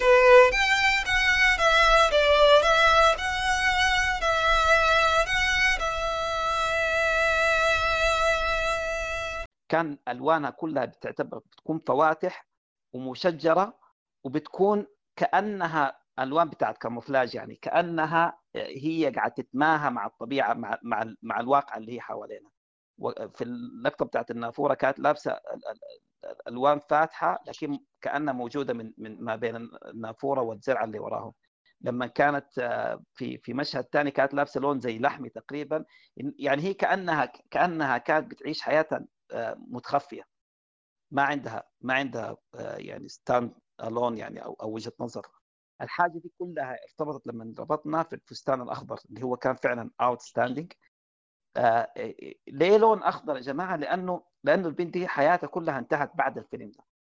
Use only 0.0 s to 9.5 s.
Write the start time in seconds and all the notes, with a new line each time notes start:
0.00 B4
0.51 G5
1.05 F#5
1.58 E5
2.11 D5
2.62 E5
3.18 F#5
4.20 E5
5.26 F#5
5.79 E5